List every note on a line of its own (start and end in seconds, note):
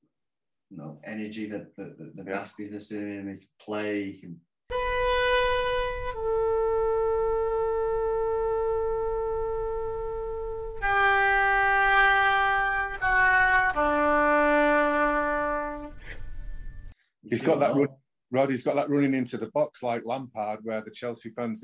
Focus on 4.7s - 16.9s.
4.70 6.14 B4
6.14 10.81 A4
10.81 12.98 G4
13.01 13.73 F#4
13.74 15.91 D4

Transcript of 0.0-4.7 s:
You know, energy, the the, the, the yeah. nastiness in him. He can play. He can.